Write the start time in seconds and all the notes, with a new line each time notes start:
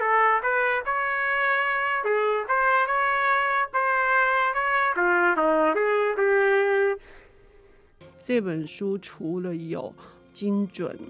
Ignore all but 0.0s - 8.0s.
0.00 A4
0.42 B4
0.85 C#5
2.04 G#4
2.48 C5
2.86 C#5
3.73 C5
4.53 C#5
4.96 F4
5.36 D#4
5.75 G#4
6.17 G4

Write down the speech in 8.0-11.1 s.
这本书除了有精准